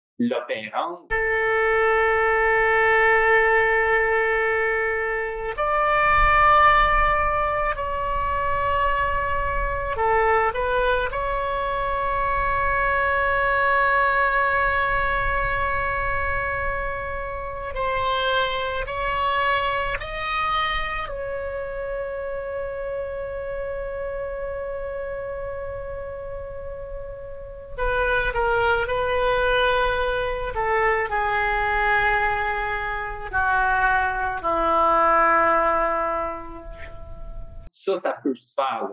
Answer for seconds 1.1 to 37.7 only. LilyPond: \new Staff \with { instrumentName = "oboe" } { \time 4/4 \tempo 4 = 54 a'1 | d''2 cis''2 | a'8 b'8 cis''2.~ | cis''2. c''4 |
cis''4 dis''4 cis''2~ | cis''1 | b'8 ais'8 b'4. a'8 gis'4~ | gis'4 fis'4 e'2 | }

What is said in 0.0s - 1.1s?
l'opérante.